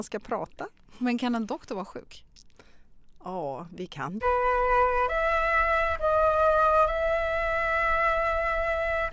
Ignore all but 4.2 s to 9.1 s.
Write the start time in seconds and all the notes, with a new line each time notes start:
4.21 B4
5.08 E5
5.99 D#5
6.86 E5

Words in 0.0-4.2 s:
ska prata. Men kan en doktor vara sjuk? Ja, vi kan